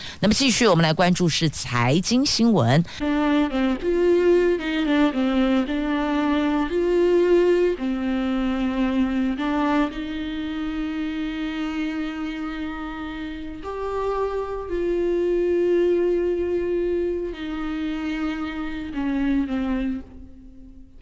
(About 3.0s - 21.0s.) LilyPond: \new Staff \with { instrumentName = "viola" } { \time 4/4 \tempo 4 = 113 d'4 c'8 f'4. dis'8 d'8 | c'4 d'2 f'4~ | f'4 c'2. | d'4 dis'2.~ |
dis'1 | g'2 f'2~ | f'2. dis'4~ | dis'2 cis'4 c'4 | }